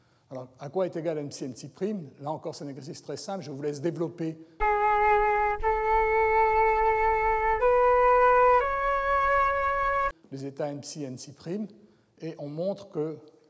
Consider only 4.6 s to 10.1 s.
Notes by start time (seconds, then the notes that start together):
4.60 G#4
5.62 A4
7.60 B4
8.60 C#5